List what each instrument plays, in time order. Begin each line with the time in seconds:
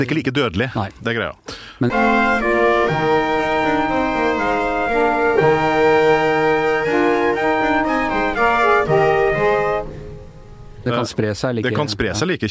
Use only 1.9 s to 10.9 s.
1.90 double bass A3, saxophone C4, viola C5, trumpet F5
2.38 double bass A#3, saxophone F4, viola A#4, trumpet D5
2.87 double bass D#3, saxophone D#4, trumpet G5
3.38 double bass D#4
3.64 double bass D4
3.89 double bass C4, viola C5
4.14 double bass A#3
4.38 double bass G#3, trumpet F5
4.87 double bass A#3, saxophone D4, viola A#4
5.37 double bass D#3, saxophone D#4, trumpet G5
6.84 double bass D4, saxophone F4, trumpet G#5
7.34 double bass D#4, saxophone D#4, trumpet G5
7.61 double bass D4
7.84 double bass C4, viola D#5, trumpet G#5
8.09 double bass G#3, viola C5, trumpet G5
8.35 double bass A#3, saxophone A#4, viola D5, trumpet F5
8.61 saxophone G#4
8.85 double bass D#3, saxophone G4, viola A#4, trumpet D#5
9.34 double bass G#3, saxophone G#4, viola C5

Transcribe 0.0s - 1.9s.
er ikke like dødelig, Nei. det er greia. Men